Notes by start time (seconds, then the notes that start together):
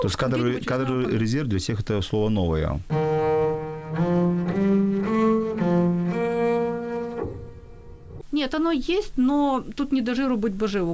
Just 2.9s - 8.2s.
2.90 D#3
3.96 F3
4.51 G3
5.05 A3
5.58 F3
6.11 A#3